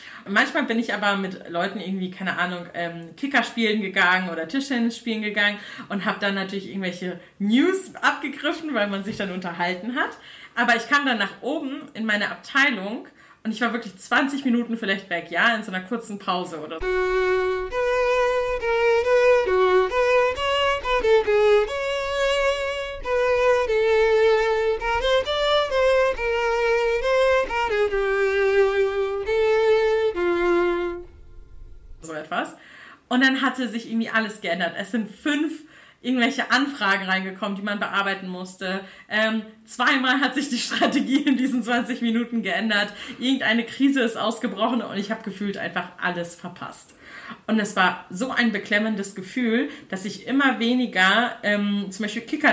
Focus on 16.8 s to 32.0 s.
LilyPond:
\new Staff \with { instrumentName = "violin" } { \time 4/4 \tempo 4 = 135 fis'2 b'2 | ais'4 b'4 fis'4 b'4 | cis''4 b'8 a'8 gis'4 cis''4~ | cis''2 b'4. a'8~ |
a'2 ais'8 c''8 d''4 | c''4 ais'2 c''4 | ais'8 gis'8 g'2. | a'2 f'2 | }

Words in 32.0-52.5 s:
so etwas. Und dann hatte sich irgendwie alles geändert. Es sind fünf irgendwelche Anfragen reingekommen, die man bearbeiten musste. Ähm, zweimal hat sich die Strategie in diesen 20 Minuten geändert. Irgendeine Krise ist ausgebrochen und ich habe gefühlt einfach alles verpasst. Und es war so ein beklemmendes Gefühl, dass ich immer weniger ähm, zum Beispiel Kicker